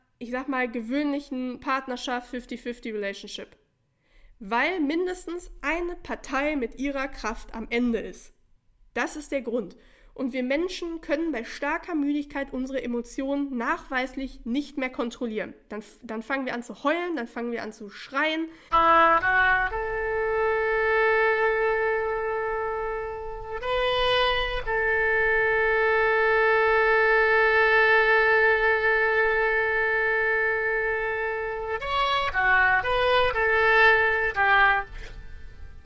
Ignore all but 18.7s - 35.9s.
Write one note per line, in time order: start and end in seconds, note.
18.71 19.21 E4
19.21 19.70 F#4
19.70 23.61 A4
23.61 24.62 B4
24.65 31.80 A4
31.80 32.31 C#5
32.33 32.83 F#4
32.83 33.33 B4
33.33 34.34 A4
34.34 34.85 G4